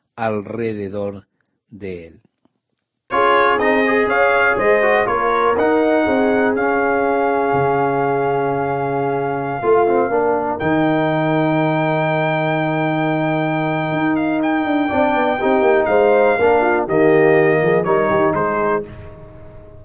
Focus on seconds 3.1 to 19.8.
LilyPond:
<<
  \new Staff \with { instrumentName = "trumpet" } { \time 4/4 \tempo 4 = 122 cis''4 dis''4 f''4 dis''4 | cis''4 fis''2 f''4~ | f''1~ | f''2.~ f''16 g''8.~ |
g''1~ | g''2~ g''8 f''8 g''4~ | g''2 f''2 | dis''2 cis''4 c''4 | }
  \new Staff \with { instrumentName = "horn" } { \time 4/4 gis'2 cis''4 c''4 | ais'2 gis'2~ | gis'1~ | gis'4~ gis'16 f'4 ais'4.~ ais'16~ |
ais'1~ | ais'1 | d''4 g'4 c''4 ais'8 f'8 | g'4. gis'8 ais'8 g'8 gis'4 | }
  \new Staff \with { instrumentName = "trombone" } { \time 4/4 f'4 dis'8 gis'2 fis'8 | f'4 dis'2 cis'4~ | cis'1~ | cis'4~ cis'16 f'8 c'8 d'4 dis'8.~ |
dis'1~ | dis'1 | d'4 dis'2 d'4 | ais2 dis'2 | }
  \new Staff \with { instrumentName = "tuba" } { \time 4/4 cis'4 c'4 cis'4 gis4 | ais4 dis'4 c'4 cis'4~ | cis'4 cis2.~ | cis4~ cis16 a4 ais4 dis8.~ |
dis1~ | dis2 dis'4. d'8 | c'8 b8 c'8 ais8 gis4 ais4 | dis4. f8 g8 dis8 gis4 | }
>>